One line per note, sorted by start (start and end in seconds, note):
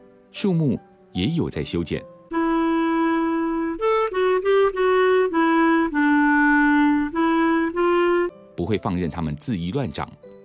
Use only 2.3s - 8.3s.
2.31 3.79 E4
3.79 4.09 A4
4.11 4.41 F#4
4.42 4.72 G4
4.72 5.29 F#4
5.29 5.89 E4
5.90 7.10 D4
7.11 7.71 E4
7.73 8.29 F4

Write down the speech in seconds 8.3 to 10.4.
不会放任它们恣意乱长，